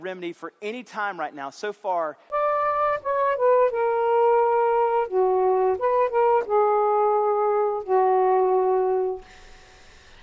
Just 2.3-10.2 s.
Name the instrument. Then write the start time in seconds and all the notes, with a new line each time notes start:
saxophone
2.30 D5
3.02 C#5
3.36 B4
3.70 A#4
5.07 F#4
5.78 B4
6.09 A#4
6.45 G#4
7.83 F#4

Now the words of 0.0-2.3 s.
Remedy for any time right now, so far,